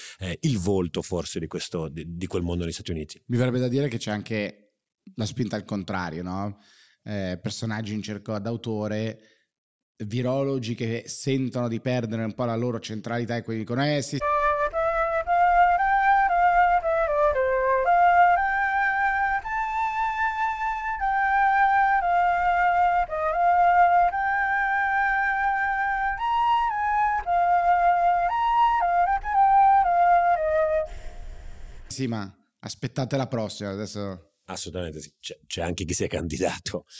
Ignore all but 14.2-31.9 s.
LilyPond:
\new Staff \with { instrumentName = "flute" } { \time 4/4 \tempo 4 = 115 d''4 e''4 f''4 g''4 | f''4 e''8 d''8 c''4 f''4 | g''2 a''2~ | a''4 g''2 f''4~ |
f''4 dis''8 f''4. g''4~ | g''2. ais''4 | gis''4 f''2 ais''4 | f''8 g''16 gis''16 g''4 f''4 dis''4 | }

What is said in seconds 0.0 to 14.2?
eh, il volto forse di, questo, di, di, quel mondo negli Stati Uniti. Mi verrebbe da dire che c'è anche la spinta al contrario, no? eh, personaggi in cerco d'autore virologi che sentono di perdere un po' la loro centralità e quindi dicono eh sì